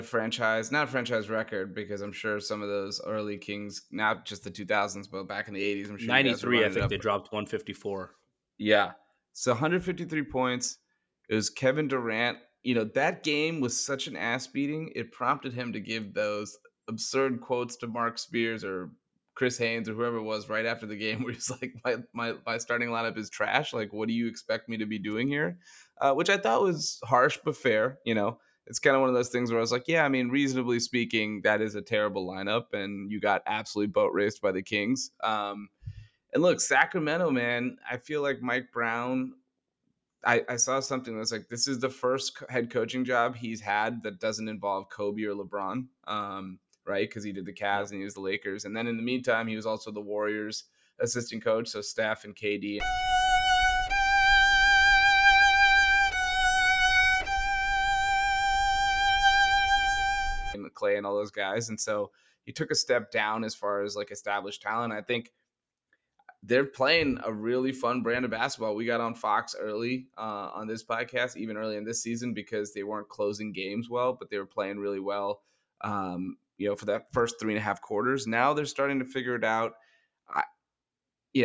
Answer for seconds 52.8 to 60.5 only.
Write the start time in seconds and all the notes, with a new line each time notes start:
52.80 F#5
53.89 G5
56.11 F#5
57.25 G5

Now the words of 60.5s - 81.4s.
and Clay and all those guys. And so he took a step down as far as like established talent. I think they're playing a really fun brand of basketball. We got on Fox early uh, on this podcast, even early in this season, because they weren't closing games well, but they were playing really well. Um, you know, for that first three and a half quarters. Now they're starting to figure it out you